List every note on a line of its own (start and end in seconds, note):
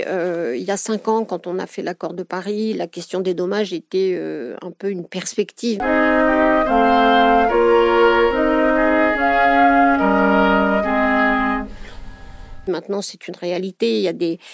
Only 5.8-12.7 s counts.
5.80 6.63 C4
5.80 6.64 D#4
5.80 6.22 G#4
5.80 6.68 D#5
6.27 6.65 G4
6.64 7.50 A3
6.64 7.48 C4
6.64 7.47 C5
6.64 7.49 F5
7.47 8.29 A#3
7.47 8.32 F4
7.47 8.72 A#4
7.47 8.33 C#5
8.29 9.13 C4
8.29 9.13 D#4
8.29 9.17 D#5
8.76 9.99 G#4
9.13 10.80 C#4
9.13 9.98 C#4
9.13 9.97 F5
9.97 10.83 G3
9.97 10.82 A#4
9.97 11.63 D#5
10.82 11.67 G#3
10.82 11.66 C4
10.82 11.66 G#4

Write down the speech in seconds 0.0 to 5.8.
il y a cinq ans, quand on a fait l'accord de Paris, la question des dommages était un peu une perspective.